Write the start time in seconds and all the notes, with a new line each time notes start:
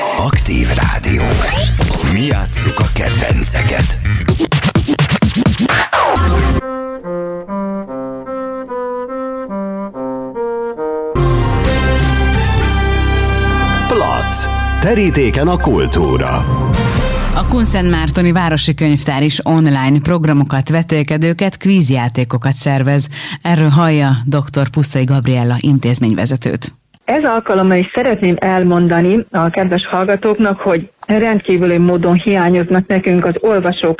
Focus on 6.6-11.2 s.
6.60 C4
7.03 F3
7.47 G3
7.85 C3
8.24 C4
8.67 B3
9.07 C4
9.48 G3
9.92 C3
10.33 A#3
10.75 D#3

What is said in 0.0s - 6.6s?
Aktív Rádió. Mi játsszuk a kedvenceket.